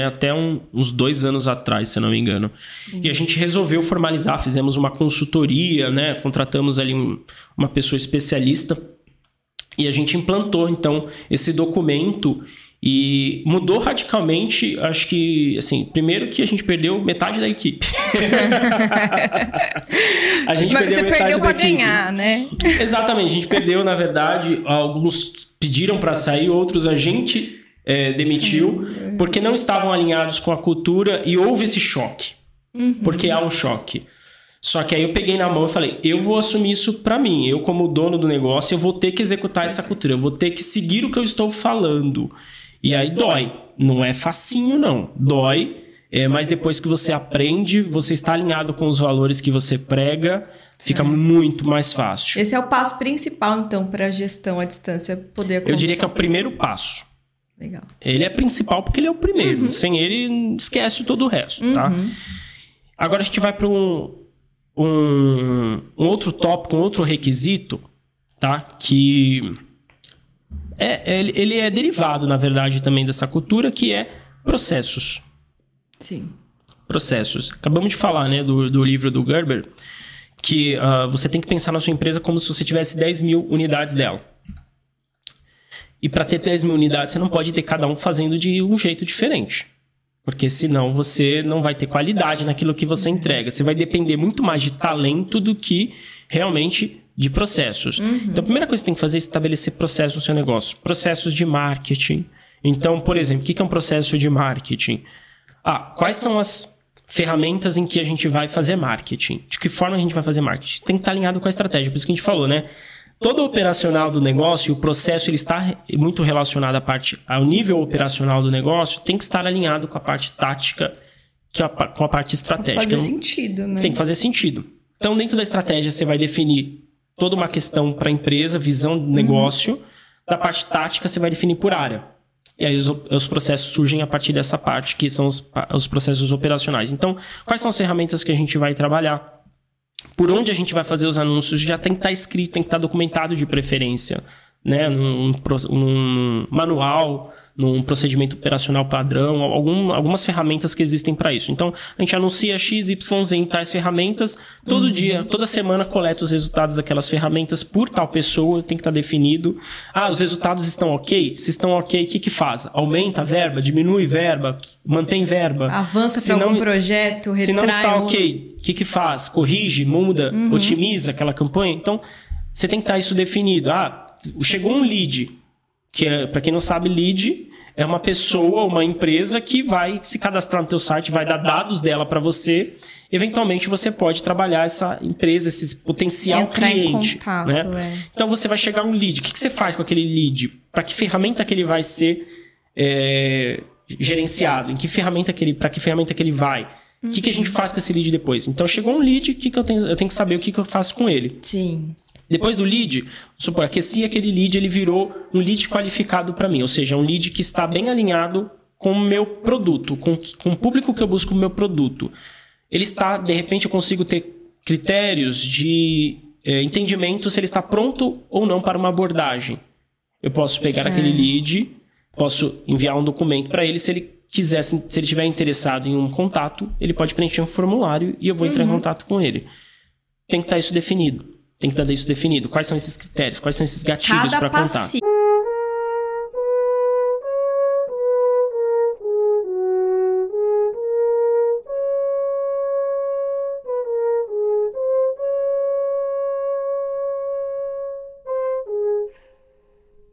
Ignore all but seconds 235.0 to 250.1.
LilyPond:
\new Staff \with { instrumentName = "horn" } { \time 4/4 \tempo 4 = 136 gis'4 ais'2 b'4~ | b'4 cis''4. b'4. | ais'4 gis'4 fis'2 | gis'4 ais'2 cis''4~ |
cis''2.~ cis''8 b'8 | ais'4 gis'4 c''4 cis''4~ | cis''1~ | cis''2 c''4 gis'4 | }